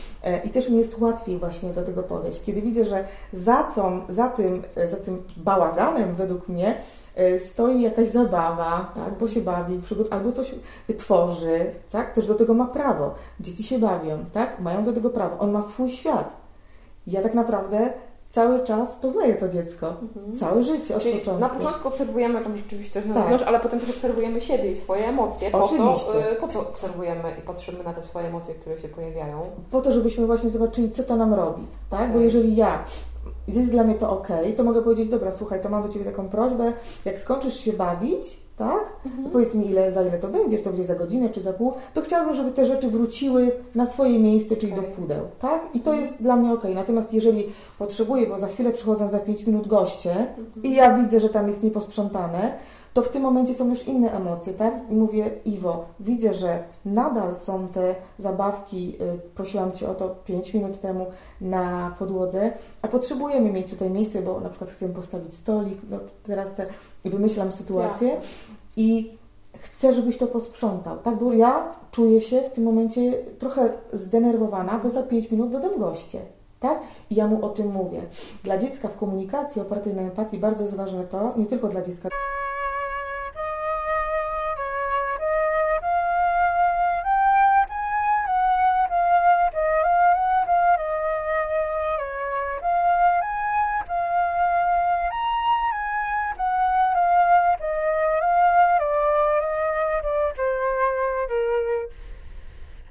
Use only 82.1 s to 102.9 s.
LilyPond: \new Staff \with { instrumentName = "flute" } { \time 4/4 \tempo 4 = 97 cis''2 dis''2 | cis''4 dis''4 f''2 | g''4 gis''4 fis''4 f''4 | dis''8 f''8 fis''8 f''8 dis''2 |
cis''4 f''4 gis''4 f''4~ | f''4 ais''4 gis''4 fis''4 | f''4 dis''4 f''4 d''4 | dis''4 d''8 c''4. ais'4 | }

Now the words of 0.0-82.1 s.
E, I też mi jest łatwiej właśnie do tego podejść. Kiedy widzę, że za, tą, za, tym, e, za tym bałaganem według mnie e, stoi jakaś zabawa, tak, bo się bawi, albo coś tworzy, tak, też do tego ma prawo. Dzieci się bawią, tak, mają do tego prawo. On ma swój świat. Ja tak naprawdę cały czas poznaję to dziecko. Mhm. Całe życie, od Czyli początku. na początku obserwujemy tam rzeczywistość na tak. zewnątrz, ale potem też obserwujemy siebie i swoje emocje. Po Oczywiście. To, y, po co obserwujemy i patrzymy na te swoje emocje, które się pojawiają? Po to, żebyśmy właśnie zobaczyli, co to nam robi. Tak? Okay. Bo jeżeli ja jest dla mnie to ok, to mogę powiedzieć, dobra, słuchaj, to mam do Ciebie taką prośbę, jak skończysz się bawić, tak? Mhm. Powiedz mi, ile, za ile to będzie, czy to będzie za godzinę, czy za pół, to chciałabym, żeby te rzeczy wróciły na swoje miejsce, czyli okay. do pudeł, tak? I to mhm. jest dla mnie ok. Natomiast jeżeli potrzebuję, bo za chwilę przychodzą za 5 minut goście mhm. i ja widzę, że tam jest nieposprzątane, to w tym momencie są już inne emocje, tak? I mówię, Iwo, widzę, że nadal są te zabawki, y, prosiłam Cię o to 5 minut temu na podłodze, a potrzebujemy mieć tutaj miejsce, bo na przykład chcemy postawić stolik, no teraz te, i wymyślam sytuację Jasne. i chcę, żebyś to posprzątał, tak? Bo ja czuję się w tym momencie trochę zdenerwowana, bo za 5 minut będą goście tak? I ja mu o tym mówię. Dla dziecka w komunikacji opartej na empatii bardzo jest ważne to, nie tylko dla dziecka,